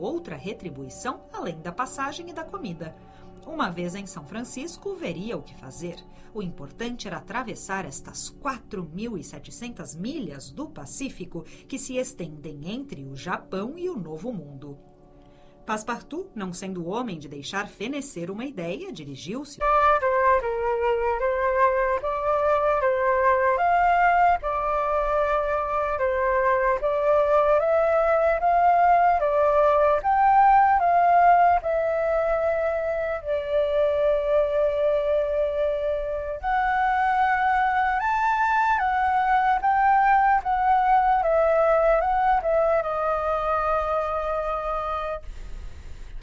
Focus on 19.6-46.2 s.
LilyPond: \new Staff \with { instrumentName = "flute" } { \time 4/4 \tempo 4 = 75 d''8 c''8 ais'4 c''4 d''4 | c''4 f''4 d''2 | c''4 d''4 e''4 f''4 | d''4 g''4 f''4 e''4~ |
e''4 d''2.~ | d''4 fis''2 a''4 | fis''4 g''4 fis''4 e''4 | fis''8 e''8 dis''2. | }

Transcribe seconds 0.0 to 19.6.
outra retribuição além da passagem e da comida. Uma vez em São Francisco, veria o que fazer. O importante era atravessar estas 4.700 milhas do Pacífico que se estendem entre o Japão e o Novo Mundo. Passepartout, não sendo homem de deixar fenecer uma ideia, dirigiu-se